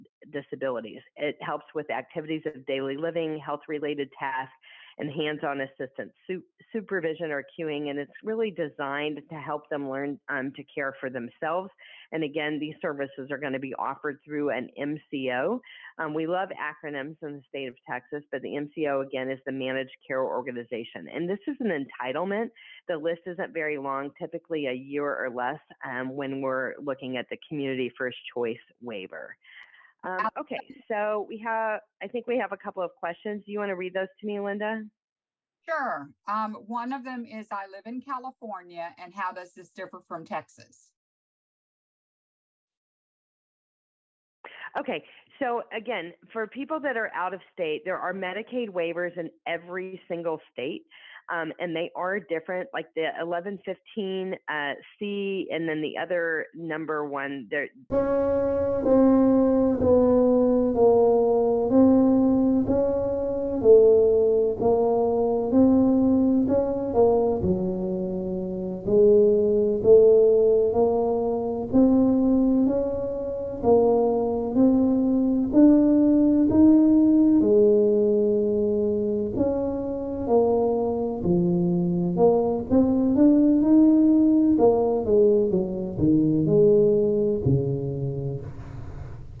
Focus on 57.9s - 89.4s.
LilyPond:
\new Staff \with { instrumentName = "tuba" } { \time 4/4 \tempo 4 = 63 cis'4 c'4 b4 ais4 | c'4 cis'4 a4 ais4 | c'4 cis'8 ais8 fis4. gis8~ | gis8 a4 ais4 c'4 cis'8~ |
cis'8 ais4 c'4 d'4 dis'8~ | dis'8 gis2 cis'4 ais8~ | ais8 f4 ais8 c'8 d'8 dis'4 | ais8 gis8 fis8 dis8 gis4 cis4 | }